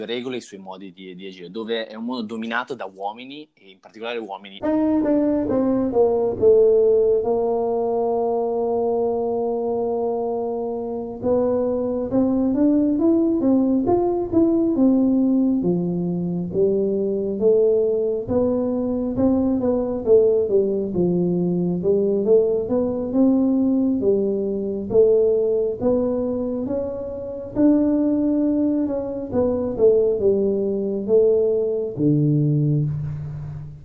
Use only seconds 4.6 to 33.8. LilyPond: \new Staff \with { instrumentName = "tuba" } { \time 4/4 \tempo 4 = 68 dis'8 d'8 c'8 ais8 a4 ais4~ | ais2.~ ais8 b8~ | b8 c'8 d'8 e'8 c'8 f'8 e'8 c'8~ | c'8 f4 g4 a4 b8~ |
b8 c'8 b8 a8 g8 f4 g8 | a8 b8 c'4 g4 a4 | b4 cis'4 d'4. cis'8 | b8 a8 g4 a4 d4 | }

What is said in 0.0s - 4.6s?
regole, i suoi modi di, di agire, dove è un mondo dominato da uomini, e in particolare uomini